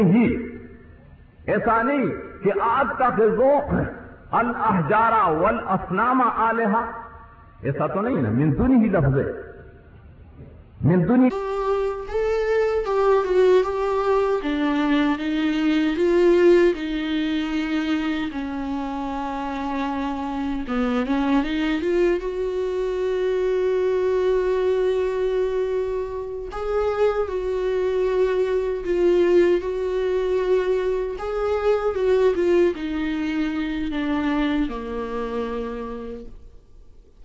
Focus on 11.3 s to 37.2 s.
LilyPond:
\new Staff \with { instrumentName = "viola" } { \time 4/4 \tempo 4 = 77 g'4 a'4 g'8 fis'8 g'4 | d'4 dis'4 f'4 dis'4~ | dis'4 cis'2. | b8 cis'8 dis'8 f'8 fis'2~ |
fis'2.~ fis'8 gis'8~ | gis'8 fis'2 f'4 fis'8~ | fis'4. gis'4 fis'8 f'8 dis'8~ | dis'4 d'4 ais2 | }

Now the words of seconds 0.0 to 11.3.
ہی۔ ایسا نہیں کہ آج کا خزو الحجارہ ول اسنامہ آلیہ۔ ایسا تو نہیں نا مندونی ہی لفظ ہے۔ مندونی